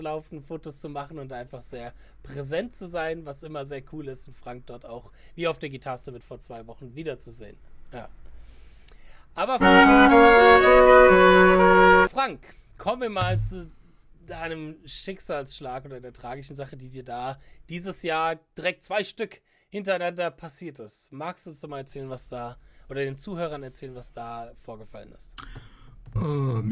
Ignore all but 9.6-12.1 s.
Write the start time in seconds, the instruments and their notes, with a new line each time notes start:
9.60 bassoon F#3, clarinet C#4, oboe A#4, flute F#5
9.84 bassoon G#3, oboe B4
10.08 bassoon A#3, oboe C#5, flute F5
10.35 clarinet F#4
10.60 bassoon B3, flute D#5
10.85 oboe B4
11.08 bassoon F#3, flute C#5
11.58 oboe A#4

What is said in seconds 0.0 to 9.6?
laufen, Fotos zu machen und einfach sehr präsent zu sein, was immer sehr cool ist, und Frank dort auch wie auf der Gitarre mit vor zwei Wochen wiederzusehen. Ja. Aber